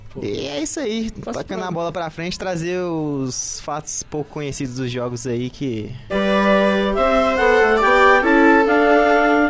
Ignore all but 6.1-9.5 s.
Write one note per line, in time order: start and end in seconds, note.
6.10 6.97 G3
6.10 7.37 G4
6.10 6.96 B4
6.10 6.94 D5
6.95 7.39 C4
6.95 7.77 C5
6.95 7.36 E5
7.36 7.60 B3
7.36 7.80 A4
7.36 7.78 F#5
7.61 7.82 A3
7.77 8.22 G4
7.77 8.19 D5
7.77 8.24 G5
7.84 8.22 B3
8.21 8.64 C#4
8.21 8.65 E4
8.21 9.49 A4
8.21 8.66 A5
8.66 9.49 D4
8.66 9.49 F5